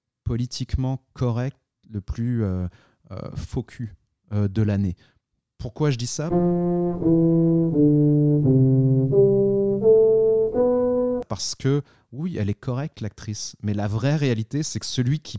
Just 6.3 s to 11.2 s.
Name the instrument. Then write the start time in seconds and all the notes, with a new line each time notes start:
tuba
6.30 F3
7.01 E3
7.72 D3
8.44 C3
9.10 G3
9.81 A3
10.54 B3